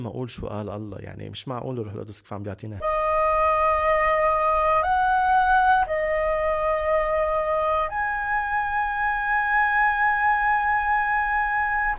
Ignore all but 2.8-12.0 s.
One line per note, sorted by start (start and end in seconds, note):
2.80 4.82 D#5
4.82 5.84 F#5
5.86 7.88 D#5
7.88 11.95 G#5